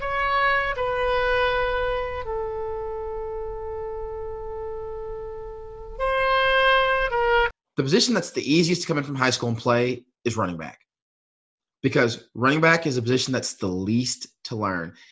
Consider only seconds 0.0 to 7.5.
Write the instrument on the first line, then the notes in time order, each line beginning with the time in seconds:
oboe
0.00 C#5
0.76 B4
2.25 A4
5.98 C5
7.10 A#4